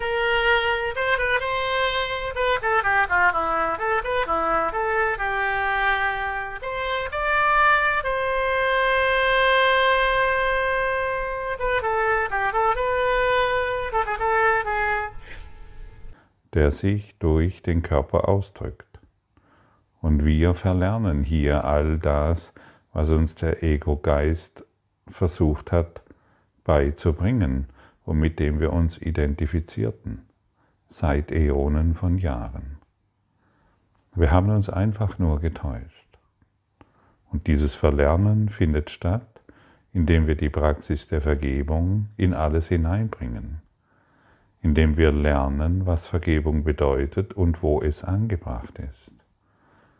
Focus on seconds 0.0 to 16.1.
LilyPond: \new Staff \with { instrumentName = "oboe" } { \time 4/4 \tempo 4 = 127 ais'2 c''8 b'8 c''4~ | c''4 b'8 a'8 g'8 f'8 e'4 | a'8 b'8 e'4 a'4 g'4~ | g'2 c''4 d''4~ |
d''4 c''2.~ | c''1~ | c''8 b'8 a'4 g'8 a'8 b'4~ | b'4. a'16 gis'16 a'4 gis'4 | }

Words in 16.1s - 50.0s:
der sich durch den Körper ausdrückt. Und wir verlernen hier all das, was uns der Ego-Geist versucht hat beizubringen und mit dem wir uns identifizierten, seit Äonen von Jahren. Wir haben uns einfach nur getäuscht. Und dieses Verlernen findet statt, indem wir die Praxis der Vergebung in alles hineinbringen, indem wir lernen, was Vergebung bedeutet und wo es angebracht ist.